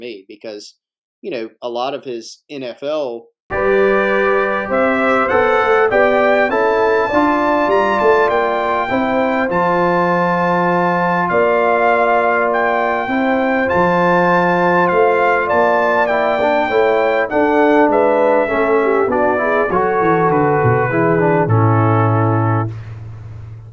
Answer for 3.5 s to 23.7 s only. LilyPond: <<
  \new Staff \with { instrumentName = "trumpet" } { \time 4/4 \tempo 4 = 100 d''2 e''4 fis''4 | g''4 a''2 ais''8 a''8 | g''2 a''2~ | a''4 f''2 g''4~ |
g''4 a''2 f''4 | a''4 g''2 fis''4 | e''2 d''4 cis''4 | b'2 a'2 | }
  \new Staff \with { instrumentName = "horn" } { \time 4/4 b'2 c''2 | d''4 a'4 d''2~ | d''4 c''2.~ | c''4 d''2. |
c''1 | d''2 cis''4 a'4 | b'4 a'8 g'8 fis'8 gis'8 a'4~ | a'4 gis'4 e'2 | }
  \new Staff \with { instrumentName = "trombone" } { \time 4/4 g'2. a'4 | g'4 e'4 f'2~ | f'4 e'4 f'2~ | f'1 |
e'4 f'2.~ | f'4 e'8 d'8 e'4 d'4~ | d'4 cis'4 d'8 e'8 fis'4~ | fis'4 e'8 d'8 cis'2 | }
  \new Staff \with { instrumentName = "tuba" } { \time 4/4 g2 c'4 b8 a8 | b4 cis'4 d'4 g8 a8 | ais4 c'4 f2~ | f4 ais2. |
c'4 f2 a4 | ais2 a4 d'4 | gis4 a4 b4 fis8 e8 | d8 b,8 e4 a,2 | }
>>